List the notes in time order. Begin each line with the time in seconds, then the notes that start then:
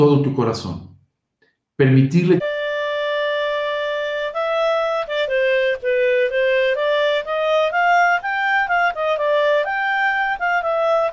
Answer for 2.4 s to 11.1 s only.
2.40 D5
4.33 E5
5.07 D5
5.27 C5
5.82 B4
6.30 C5
6.75 D5
7.25 D#5
7.71 F5
8.22 G5
8.68 F5
8.95 D#5
9.17 D5
9.64 G5
10.39 F5
10.62 E5